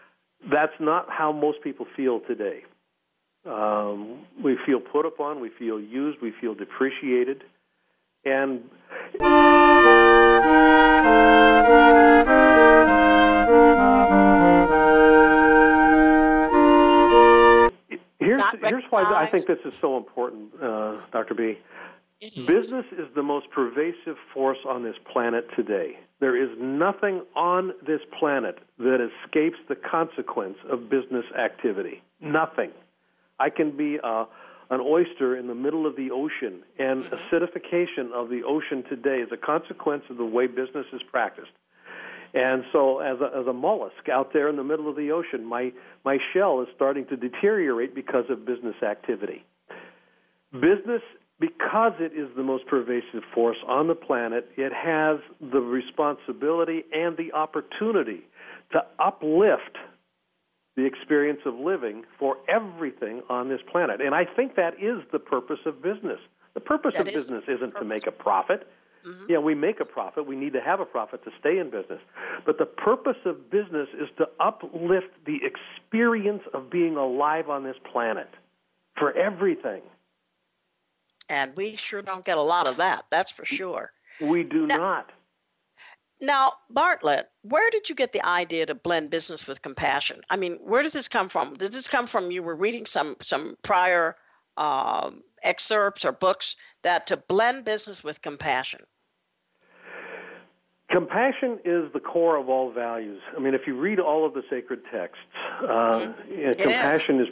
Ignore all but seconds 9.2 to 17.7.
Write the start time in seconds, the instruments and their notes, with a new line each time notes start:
9.20 bassoon D4, clarinet F4, oboe D5, flute A5
9.82 bassoon A#3, flute G5
10.41 clarinet D#4, bassoon D#4, oboe A#4
11.02 bassoon A3, oboe C5, flute F5
11.63 bassoon A#3, clarinet D4, oboe A#4
11.93 oboe G#4
12.24 bassoon C4, clarinet D#4, oboe G4, flute D#5
12.53 bassoon A#3
12.85 bassoon G#3, oboe C5, flute F5
13.45 bassoon A#3, clarinet D4, oboe A#4
13.75 bassoon G#3, clarinet C4
14.07 bassoon G3, clarinet D4
14.38 bassoon F3
14.66 bassoon D#3, clarinet D#4, flute G5
15.90 bassoon D#4
16.48 bassoon D4, clarinet F4, flute A#5
17.08 bassoon A#3, oboe D5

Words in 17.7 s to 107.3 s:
here's here's why I think this is so important, uh, Dr. B. Business is the most pervasive force on this planet today. There is nothing on this planet that escapes the consequence of business activity. Nothing. I can be a, an oyster in the middle of the ocean, and acidification of the ocean today is a consequence of the way business is practiced. And so, as a, as a mollusk out there in the middle of the ocean, my, my shell is starting to deteriorate because of business activity. Business because it is the most pervasive force on the planet, it has the responsibility and the opportunity to uplift the experience of living for everything on this planet. And I think that is the purpose of business. The purpose That of business isn't to make a profit. Yeah, we make a profit. We need to have a profit to stay in business. But the purpose of business is to uplift the experience of being alive on this planet for everything. And we sure don't get a lot of that, that's for sure. We do Now- not. Now, Bartlett, where did you get the idea to blend business with compassion? I mean, where did this come from? Did this come from you were reading some some prior um, excerpts or books that to blend business with compassion? Compassion is the core of all values. I mean, if you read all of the sacred texts, uh, yeah, is. compassion is.